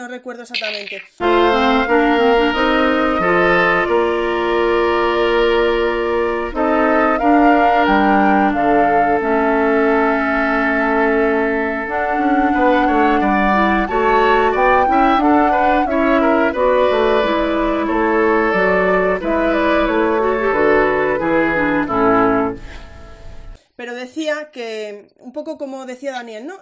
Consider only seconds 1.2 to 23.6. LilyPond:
<<
  \new Staff \with { instrumentName = "flute" } { \time 4/4 \tempo 4 = 90 f''2 dis''2 | d''1 | dis''4 f''4 g''4 f''4 | e''1 |
fis''2. a''4 | g''4 fis''4 e''4 d''4~ | d''4 cis''4 d''4 e''8 d''8 | cis''4 b'2 a'4 | }
  \new Staff \with { instrumentName = "oboe" } { \time 4/4 c''4 ais'2 a'4 | ais'1 | a'4 ais'2 a'4~ | a'1~ |
a'4 b'8 cis''8 d''4 cis''4 | d''8 e''8 a'8 b'8 cis''8 ais'8 b'4~ | b'4 a'2 b'4~ | b'8 a'4. gis'4 e'4 | }
  \new Staff \with { instrumentName = "clarinet" } { \time 4/4 f'8 c'8 d'8 c'16 d'16 dis'4 f'4~ | f'1 | dis'4 d'2. | cis'1 |
d'2~ d'8 e'8 fis'4~ | fis'8 e'8 d'4 e'4 fis'4 | e'2 fis'4 e'4~ | e'8 fis'16 g'16 fis'4 e'8 d'8 cis'4 | }
  \new Staff \with { instrumentName = "bassoon" } { \time 4/4 a4 ais4 c'4 f4 | ais1 | c'4 d'4 g4 d4 | a1 |
d'8 cis'8 b8 a8 g4 a4 | b8 cis'8 d'4 cis'4 b8 a8 | gis4 a4 fis4 gis4 | a4 d4 e4 a,4 | }
>>